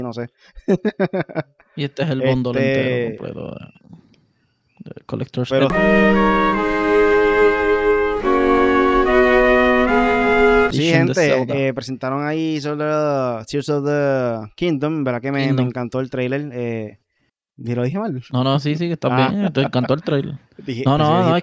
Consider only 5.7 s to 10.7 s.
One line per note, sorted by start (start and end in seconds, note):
5.70 6.55 G3
5.70 8.20 D#4
5.70 6.56 A#4
5.70 6.13 D#5
6.14 6.53 C#5
6.53 8.22 G#3
6.53 8.23 G#4
6.53 8.19 C5
8.22 9.05 A#3
8.22 9.06 C#4
8.22 9.88 F#4
8.22 9.05 C#5
9.05 9.87 B3
9.05 10.71 B3
9.05 9.86 D#5
9.86 10.71 G#3
9.86 10.71 G#4
9.86 10.69 F5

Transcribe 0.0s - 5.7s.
no sé. Y este es el bundle Este- entero completo de- del Collector's Pero